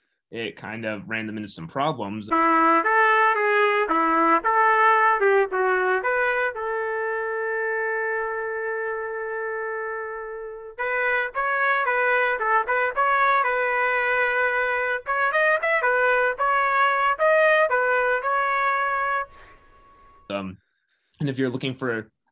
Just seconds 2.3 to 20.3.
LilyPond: \new Staff \with { instrumentName = "trumpet" } { \time 4/4 \tempo 4 = 113 e'4 a'4 gis'4 e'4 | a'4. g'8 fis'4 b'4 | a'1~ | a'1 |
b'4 cis''4 b'4 a'8 b'8 | cis''4 b'2. | cis''8 dis''8 e''8 b'4 cis''4. | dis''4 b'4 cis''2 | }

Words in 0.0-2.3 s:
it kind of ran them into some problems.